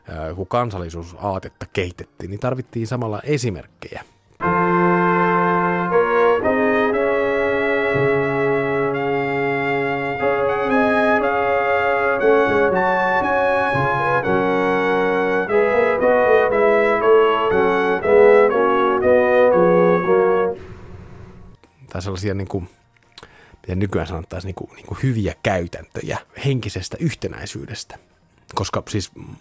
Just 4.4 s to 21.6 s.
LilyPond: <<
  \new Staff \with { instrumentName = "trumpet" } { \time 4/4 \tempo 4 = 119 c''2. cis''4 | dis''4 e''2.~ | e''4 f''2. | fis''8 gis''4 f''2 fis''8~ |
fis''8 a''4 gis''2 fis''8~ | fis''2 e''4 dis''4 | e''4 cis''4 fis''4 e''4 | cis''4 dis''4 cis''2 | }
  \new Staff \with { instrumentName = "horn" } { \time 4/4 a'2. ais'4 | gis'1~ | gis'2.~ gis'8 cis''8~ | cis''8 dis''4 cis''2~ cis''8~ |
cis''2. b'8 ais'8~ | ais'2 b'2~ | b'4 a'2 gis'4 | fis'2 gis'4 fis'4 | }
  \new Staff \with { instrumentName = "trombone" } { \time 4/4 f'1 | dis'4 cis'2.~ | cis'2.~ cis'8 gis'8~ | gis'2.~ gis'8 cis'8~ |
cis'8 fis'2 f'4 cis'8~ | cis'2 gis'4 fis'4 | e'2 cis'4 b4 | cis'4 b2 ais4 | }
  \new Staff \with { instrumentName = "tuba" } { \time 4/4 f2. ais4 | c'4 cis'2 cis4~ | cis2.~ cis8 cis'8~ | cis'8 c'4 cis'2 a8 |
gis8 fis4 cis'4 cis4 fis8~ | fis2 gis8 ais8 b8 a8 | gis4 a4 fis4 gis4 | ais4 b4 f4 fis4 | }
>>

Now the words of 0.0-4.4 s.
kun kansallisuusaatetta kehitettiin, niin tarvittiin samalla esimerkkejä